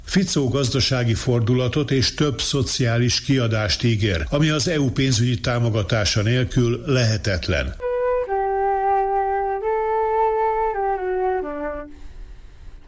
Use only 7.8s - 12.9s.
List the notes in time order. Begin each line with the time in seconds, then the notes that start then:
7.80 B4
8.27 G4
9.61 A4
10.74 G4
10.96 F#4
11.42 D4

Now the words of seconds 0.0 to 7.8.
Ficó gazdasági fordulatot és több szociális kiadást ígér, ami az EU pénzügyi támogatása nélkül lehetetlen.